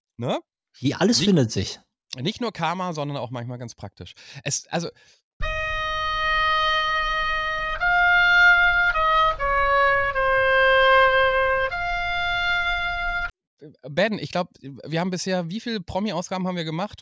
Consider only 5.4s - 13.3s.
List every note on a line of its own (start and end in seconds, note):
5.42 7.79 D#5
7.79 8.93 F5
8.93 9.33 D#5
9.38 10.14 C#5
10.14 11.70 C5
11.70 13.28 F5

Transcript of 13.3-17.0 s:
Ben, ich glaube, wir haben bisher, wie viele Promi-Ausgaben haben wir gemacht?